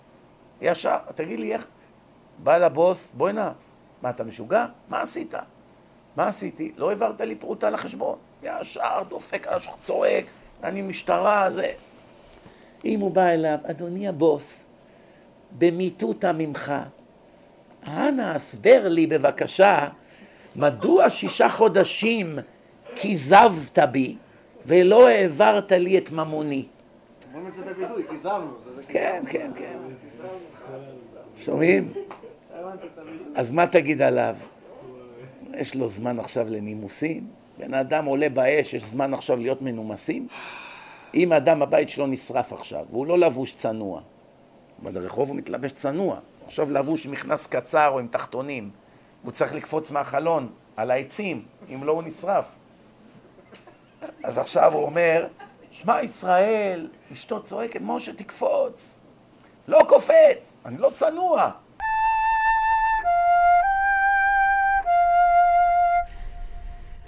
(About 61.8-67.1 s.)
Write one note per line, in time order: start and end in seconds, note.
61.80 63.01 A5
63.03 63.62 F5
63.62 64.83 G5
64.84 66.05 F5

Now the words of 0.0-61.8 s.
ישר, תגיד לי איך... בא לבוס, בואי נא, מה אתה משוגע? מה עשית? מה עשיתי? לא העברת לי פרוטה לחשבון. ישר דופק צועק, אני משטרה, זה... אם הוא בא אליו, אדוני הבוס, במיטותא ממך, אנא הסבר לי בבקשה, מדוע שישה חודשים כיזבת בי ולא העברת לי את ממוני? אומרים את זה בווידוי, כיזבנו. כן, כן, כן. שומעים? אז מה תגיד עליו? יש לו זמן עכשיו לנימוסים? בן אדם עולה באש, יש זמן עכשיו להיות מנומסים? אם אדם הבית שלו נשרף עכשיו, והוא לא לבוש צנוע, ברחוב הוא מתלבש צנוע, עכשיו לבוש עם מכנס קצר או עם תחתונים, והוא צריך לקפוץ מהחלון על העצים, אם לא הוא נשרף. אז עכשיו הוא אומר, שמע ישראל, אשתו צועקת, משה תקפוץ. לא קופץ, אני לא צנוע.